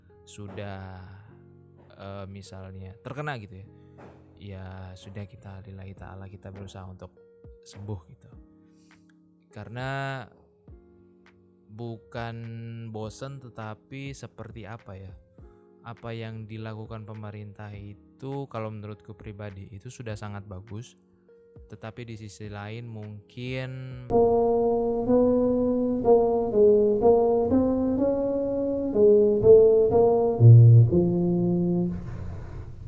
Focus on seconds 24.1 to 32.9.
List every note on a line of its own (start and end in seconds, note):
24.10 25.06 A#3
25.06 26.03 B3
26.04 26.51 A#3
26.51 27.00 G#3
27.01 27.49 A#3
27.50 27.97 C4
27.97 28.93 C#4
28.93 29.41 G#3
29.42 29.90 A3
29.91 30.39 A#3
30.39 30.87 A#2
30.90 31.87 F3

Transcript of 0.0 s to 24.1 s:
sudah eh, misalnya terkena gitu ya ya sudah kita lillahi ta'ala kita berusaha untuk sembuh gitu. Karena bukan bosen tetapi seperti apa ya? Apa yang dilakukan pemerintah itu kalau menurutku pribadi itu sudah sangat bagus. Tetapi di sisi lain mungkin